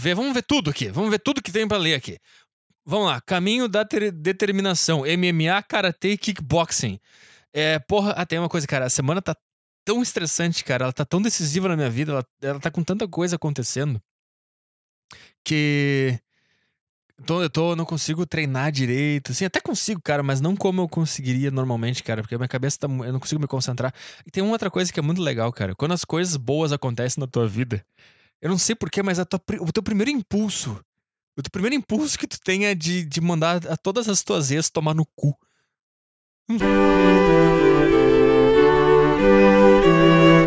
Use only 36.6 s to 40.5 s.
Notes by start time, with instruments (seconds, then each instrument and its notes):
36.60 cello G3, viola D4, violin G4 B4
36.93 cello F#3
37.24 cello E3, viola E4
37.57 cello D3
37.89 cello C3, violin A4
38.53 cello D3, viola D4, violin F#4
39.18 cello G3, violin G4 B4
39.82 cello E3, viola E4, violin C#5